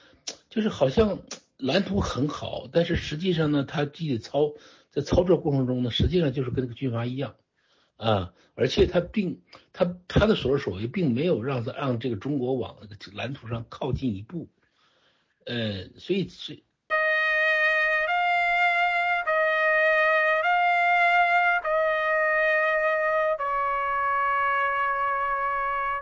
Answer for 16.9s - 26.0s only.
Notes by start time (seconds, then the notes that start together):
16.90 D#5
18.07 F5
19.26 D#5
20.43 F5
21.63 D#5
23.38 C#5